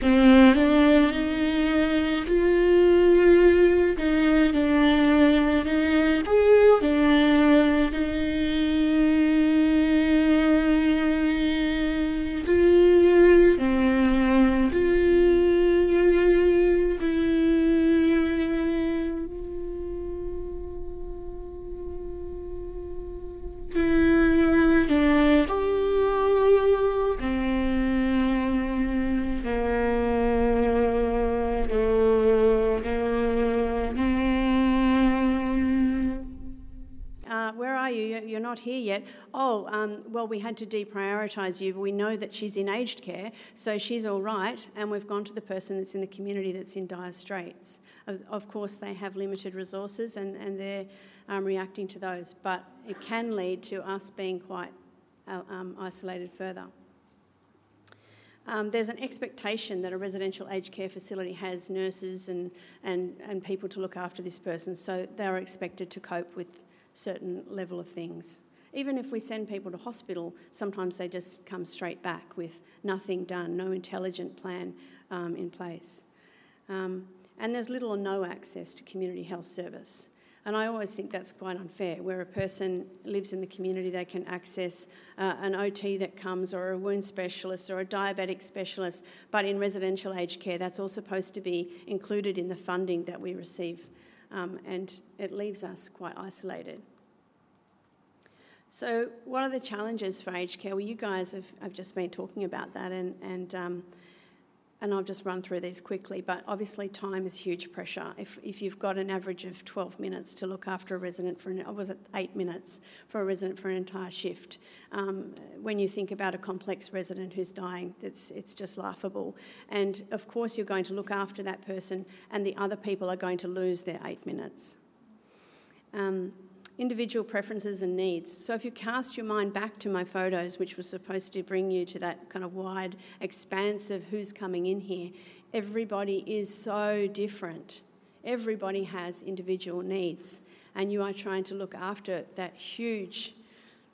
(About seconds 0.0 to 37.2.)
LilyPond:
\new Staff \with { instrumentName = "viola" } { \time 4/4 \tempo 4 = 53 c'8 d'8 dis'4 f'4. dis'8 | d'4 dis'8 gis'8 d'4 dis'4~ | dis'2. f'4 | c'4 f'2 e'4~ |
e'4 f'2.~ | f'4 e'4 d'8 g'4. | c'2 ais2 | a4 ais4 c'2 | }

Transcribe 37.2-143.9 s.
Uh, where are you? You're not here yet. Oh, um, well, we had to deprioritise you. We know that she's in aged care, so she's all right, and we've gone to the person that's in the community that's in dire straits. Of, of course, they have limited resources and, and they're um, reacting to those, but it can lead to us being quite uh, um, isolated further. Um, there's an expectation that a residential aged care facility has nurses and, and, and people to look after this person, so they're expected to cope with certain level of things. Even if we send people to hospital, sometimes they just come straight back with nothing done, no intelligent plan um, in place. Um, and there's little or no access to community health service. And I always think that's quite unfair, where a person lives in the community, they can access uh, an OT that comes, or a wound specialist, or a diabetic specialist, but in residential aged care, that's all supposed to be included in the funding that we receive, um, and it leaves us quite isolated. So, what are the challenges for aged care? Well, you guys have, have just been talking about that, and, and um, and I'll just run through these quickly, but obviously time is huge pressure. If, if you've got an average of 12 minutes to look after a resident for, an, or was it eight minutes for a resident for an entire shift, um, when you think about a complex resident who's dying, it's, it's just laughable. And of course you're going to look after that person and the other people are going to lose their eight minutes. Um, individual preferences and needs. So if you cast your mind back to my photos, which was supposed to bring you to that kind of wide expanse of who's coming in here, everybody is so different. Everybody has individual needs, and you are trying to look after that huge